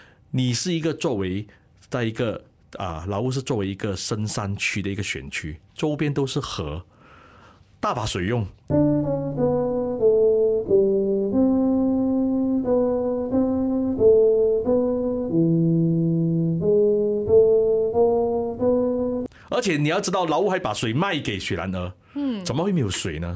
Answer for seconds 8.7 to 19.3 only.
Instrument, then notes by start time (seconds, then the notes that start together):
tuba
8.70 D4
9.03 C#4
9.37 B3
9.99 A3
10.68 G3
11.32 C4
12.64 B3
13.31 C4
13.98 A3
14.65 B3
15.29 E3
16.60 G#3
17.27 A3
17.93 A#3
18.59 B3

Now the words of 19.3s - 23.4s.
而且你要知道，劳务还把水卖给雪兰莪，嗯，怎么会没有水呢？